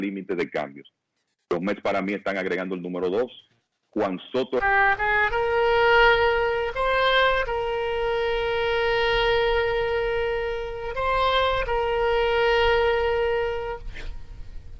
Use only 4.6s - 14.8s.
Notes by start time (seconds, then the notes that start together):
4.60 G4
4.98 G#4
5.31 A#4
6.75 C5
7.46 A#4
10.95 C5
11.66 A#4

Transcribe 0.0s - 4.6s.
límite de cambios, los Mets para mí están agregando el número dos. Juan Soto